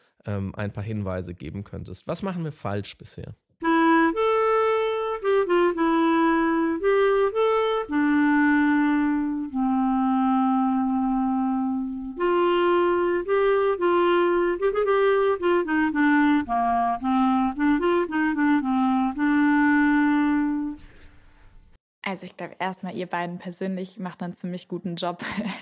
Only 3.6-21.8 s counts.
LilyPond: \new Staff \with { instrumentName = "clarinet" } { \time 4/4 \tempo 4 = 112 e'4 a'2 g'8 f'8 | e'2 g'4 a'4 | d'2. c'4~ | c'1 |
f'2 g'4 f'4~ | f'8 g'16 gis'16 g'4 f'8 dis'8 d'4 | ais4 c'4 d'8 f'8 dis'8 d'8 | c'4 d'2. | }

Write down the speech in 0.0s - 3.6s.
ähm, ein paar Hinweise geben könntest. Was machen wir falsch bisher?